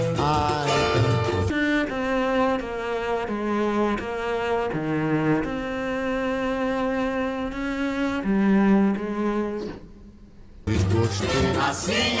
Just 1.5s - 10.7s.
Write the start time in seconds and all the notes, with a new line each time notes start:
1.50 D4
1.89 C4
2.59 A#3
3.27 G#3
3.99 A#3
4.73 D#3
5.44 C4
7.52 C#4
8.23 G3
8.96 G#3